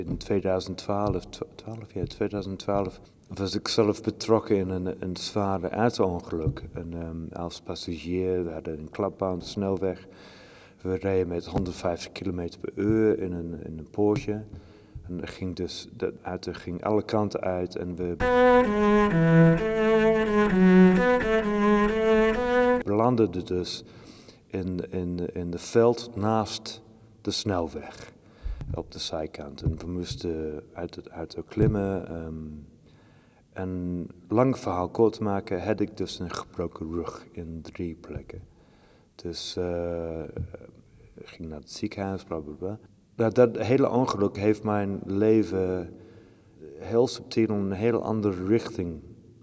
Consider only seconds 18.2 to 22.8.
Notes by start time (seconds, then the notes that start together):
18.20 B3
18.64 G#3
19.11 E3
19.58 A3
20.26 G#3
20.51 F#3
20.97 B3
21.23 A3
21.43 G#3
21.89 A3
22.34 B3